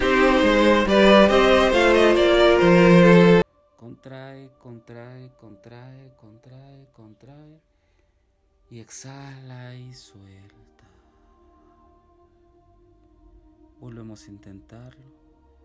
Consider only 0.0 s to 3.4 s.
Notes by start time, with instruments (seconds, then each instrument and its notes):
0.00 cello C4, viola D#4, violin G4 C5
0.42 cello G#3, violin C5
0.86 cello G3, viola G4, violin B4 D5
1.29 cello C4, violin C5 D#5
1.71 cello A3, viola F4, violin F5
1.93 violin D#5
2.15 cello A#3, violin D5
2.38 violin A#4
2.58 cello F3, violin C5
3.03 violin A4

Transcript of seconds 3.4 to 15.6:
contrae, contrae, contrae, contrae, contrae. Y exhala y suelta. Volvemos a intentarlo.